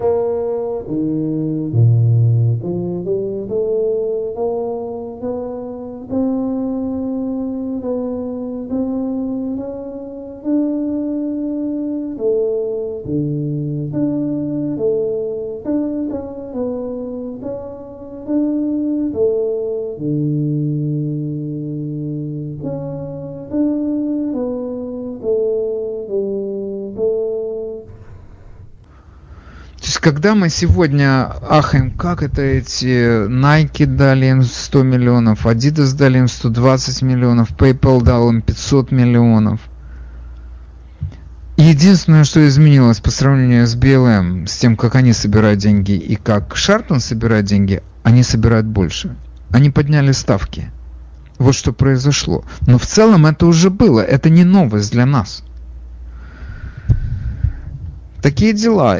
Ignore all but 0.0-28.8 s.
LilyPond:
\new Staff \with { instrumentName = "tuba" } { \time 4/4 \tempo 4 = 69 ais4 dis4 ais,4 f8 g8 | a4 ais4 b4 c'4~ | c'4 b4 c'4 cis'4 | d'2 a4 d4 |
d'4 a4 d'8 cis'8 b4 | cis'4 d'4 a4 d4~ | d2 cis'4 d'4 | b4 a4 g4 a4 | }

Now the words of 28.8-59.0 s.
есть, когда мы сегодня ахаем, как это эти Nike дали им 100 миллионов, Adidas дали им 120 миллионов, PayPal дал им 500 миллионов. Единственное, что изменилось по сравнению с BLM, с тем, как они собирают деньги и как Шарпton собирает деньги, они собирают больше. Они подняли ставки. Вот что произошло. Но в целом это уже было. Это не новость для нас. Такие дела.